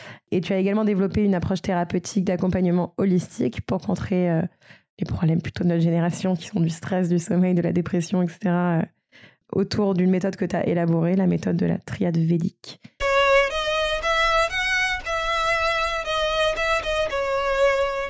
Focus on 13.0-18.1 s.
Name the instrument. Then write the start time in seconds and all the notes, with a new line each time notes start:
violin
13.00 C#5
13.50 D#5
14.02 E5
14.49 F#5
15.05 E5
16.04 D#5
16.56 E5
16.83 D#5
17.10 C#5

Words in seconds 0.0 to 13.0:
Et tu as également développé une approche thérapeutique d'accompagnement holistique pour contrer euh, les problèmes plutôt de notre génération qui sont du stress, du sommeil, de la dépression, etc. euh, autour d'une méthode que tu as élaborée, la méthode de la triade védique,